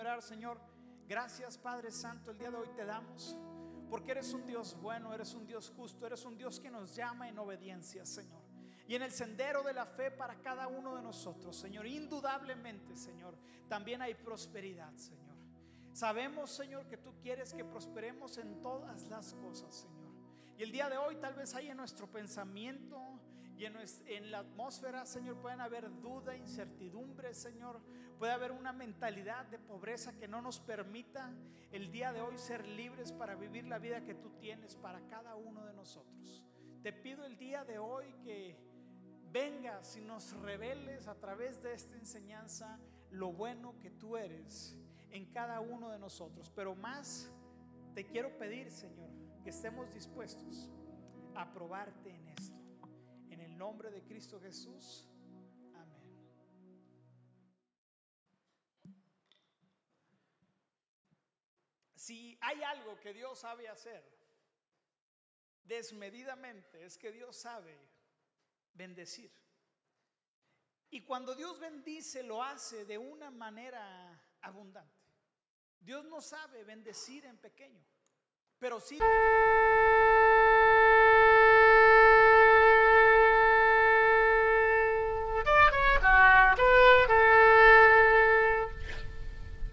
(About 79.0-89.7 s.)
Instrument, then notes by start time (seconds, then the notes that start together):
oboe
79.00 A4
85.45 D5
85.71 C#5
86.02 F#4
86.57 B4
87.08 A4